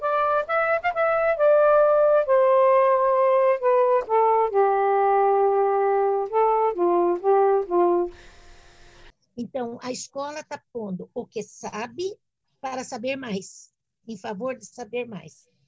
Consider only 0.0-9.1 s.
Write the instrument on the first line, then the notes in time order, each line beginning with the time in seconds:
saxophone
0.00 D5
0.47 E5
0.81 F5
0.93 E5
1.37 D5
2.25 C5
3.59 B4
4.07 A4
4.50 G4
6.29 A4
6.73 F4
7.19 G4
7.65 F4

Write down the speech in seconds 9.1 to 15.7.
Então, a escola está pondo o que sabe para saber mais, em favor de saber mais,